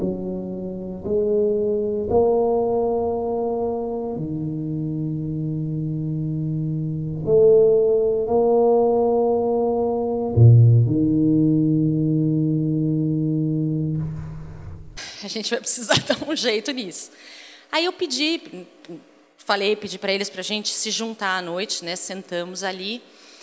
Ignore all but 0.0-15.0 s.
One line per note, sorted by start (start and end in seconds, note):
0.00 1.03 F#3
1.04 2.07 G#3
2.10 4.16 A#3
4.16 7.25 D#3
7.25 8.27 A3
8.27 10.34 A#3
10.35 10.86 A#2
10.86 13.97 D#3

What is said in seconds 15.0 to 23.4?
a gente vai precisar dar um jeito nisso. Aí eu pedi, falei, pedi para eles para a gente se juntar à noite, né? Sentamos ali,